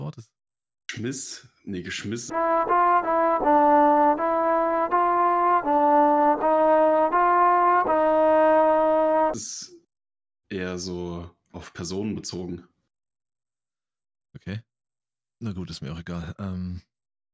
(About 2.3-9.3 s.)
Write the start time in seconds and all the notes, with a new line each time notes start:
2.30 E4
2.68 F4
3.03 E4
3.43 D4
4.17 E4
4.90 F4
5.63 D4
6.41 D#4
7.11 F4
7.87 D#4